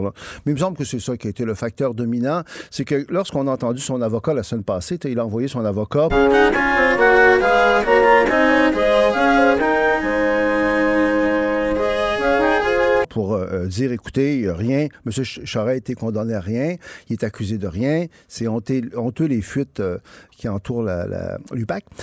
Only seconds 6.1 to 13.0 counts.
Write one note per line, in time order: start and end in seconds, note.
6.10 6.52 C#3
6.10 6.31 C#4
6.10 6.52 G#4
6.10 6.31 F5
6.31 6.52 D#4
6.31 6.52 F#5
6.52 6.74 C#4
6.52 6.98 F4
6.52 7.38 C#5
6.52 6.96 G#5
6.76 6.96 C4
6.96 7.40 A#3
6.96 7.40 F#4
6.96 7.39 F#5
7.38 7.84 G#3
7.38 7.84 G#4
7.38 7.82 B4
7.38 7.83 F5
7.84 8.28 A#3
7.84 8.03 F#4
7.84 8.27 C#5
7.84 8.28 A#5
8.03 8.25 F4
8.28 8.71 C4
8.28 8.72 D#4
8.28 8.48 D#5
8.28 8.71 G#5
8.48 8.70 C#5
8.72 9.14 G#3
8.72 9.59 G#4
8.72 9.15 C5
8.72 9.12 D#5
9.12 9.58 C#4
9.12 9.36 C#5
9.12 9.56 F5
9.36 9.56 C5
9.56 10.02 D#4
9.56 11.75 D#4
9.56 9.99 A#4
9.56 10.00 G5
10.00 12.17 G#3
10.00 12.17 C5
10.00 11.74 G#5
11.75 13.05 G#4
11.75 12.19 D#5
12.17 12.38 C#4
12.17 12.60 C#5
12.17 12.41 F5
12.38 12.60 D#4
12.38 12.62 G5
12.62 13.05 F4
12.62 13.05 C5
12.62 13.05 G#5